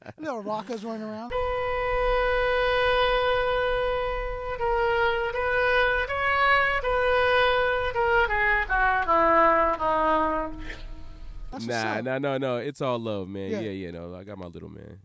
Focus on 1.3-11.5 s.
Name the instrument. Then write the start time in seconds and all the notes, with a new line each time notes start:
oboe
1.30 B4
4.59 A#4
5.33 B4
6.07 C#5
6.82 B4
7.94 A#4
8.28 G#4
8.68 F#4
9.06 E4
9.77 D#4